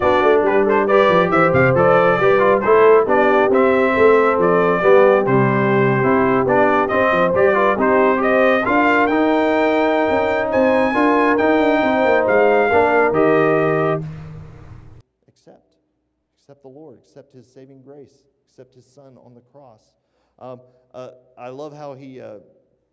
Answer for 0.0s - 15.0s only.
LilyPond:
<<
  \new Staff \with { instrumentName = "trumpet" } { \time 4/4 \tempo 4 = 137 d''4 b'8 c''8 d''4 e''8 f''8 | d''2 c''4 d''4 | e''2 d''2 | c''2~ c''8. d''4 dis''16~ |
dis''8. d''4 c''4 dis''4 f''16~ | f''8. g''2.~ g''16 | gis''2 g''2 | f''2 dis''2 | }
  \new Staff \with { instrumentName = "horn" } { \time 4/4 fis'4 g'8 a'8 b'4 c''4~ | c''4 b'4 a'4 g'4~ | g'4 a'2 g'4~ | g'1~ |
g'16 c''4 b'8 g'4 c''4 ais'16~ | ais'1 | c''4 ais'2 c''4~ | c''4 ais'2. | }
  \new Staff \with { instrumentName = "trombone" } { \time 4/4 d'2 g'2 | a'4 g'8 f'8 e'4 d'4 | c'2. b4 | g4.~ g16 e'4 d'4 c'16~ |
c'8. g'8 f'8 dis'4 g'4 f'16~ | f'8. dis'2.~ dis'16~ | dis'4 f'4 dis'2~ | dis'4 d'4 g'2 | }
  \new Staff \with { instrumentName = "tuba" } { \time 4/4 b8 a8 g4. f8 e8 c8 | f4 g4 a4 b4 | c'4 a4 f4 g4 | c4.~ c16 c'4 b4 c'16~ |
c'16 f8 g4 c'2 d'16~ | d'8. dis'2~ dis'16 cis'4 | c'4 d'4 dis'8 d'8 c'8 ais8 | gis4 ais4 dis2 | }
>>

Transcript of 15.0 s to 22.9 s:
accept. Accept the Lord, accept His saving grace, accept His Son on the cross. Um, uh, I love how He uh,